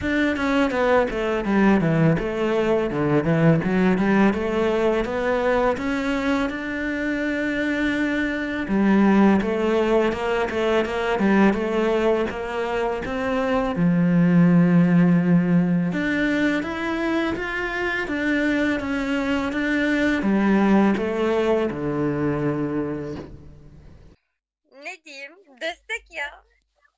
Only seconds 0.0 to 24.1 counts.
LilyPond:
\new Staff \with { instrumentName = "cello" } { \time 4/4 \tempo 4 = 83 d'8 cis'8 b8 a8 g8 e8 a4 | d8 e8 fis8 g8 a4 b4 | cis'4 d'2. | g4 a4 ais8 a8 ais8 g8 |
a4 ais4 c'4 f4~ | f2 d'4 e'4 | f'4 d'4 cis'4 d'4 | g4 a4 d2 | }